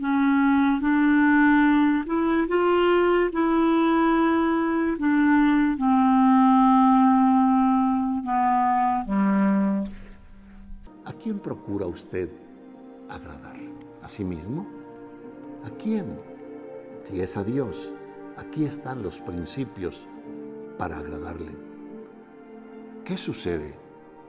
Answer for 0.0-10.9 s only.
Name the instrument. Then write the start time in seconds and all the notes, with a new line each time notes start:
clarinet
0.00 C#4
0.81 D4
2.06 E4
2.48 F4
3.32 E4
4.98 D4
5.77 C4
8.23 B3
9.04 G3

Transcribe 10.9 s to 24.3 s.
¿a quién procura usted agradar? ¿A sí mismo? ¿A quién? Si es a Dios, aquí están los principios para agradarle. ¿Qué sucede?